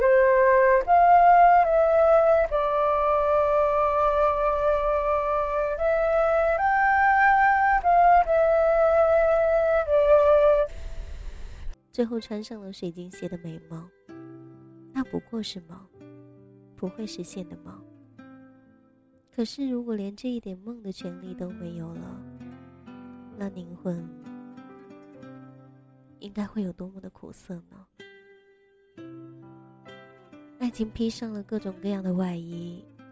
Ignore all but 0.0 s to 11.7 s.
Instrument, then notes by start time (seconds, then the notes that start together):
flute
0.00 C5
0.86 F5
1.64 E5
2.50 D5
5.77 E5
6.58 G5
7.83 F5
8.25 E5
9.86 D5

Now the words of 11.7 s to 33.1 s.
最后穿上了水晶鞋的美梦，那不过是梦，不会实现的梦。可是如果连这一点梦的权利都没有了，那灵魂应该会有多么的苦涩呢？爱情披上了各种各样的外衣，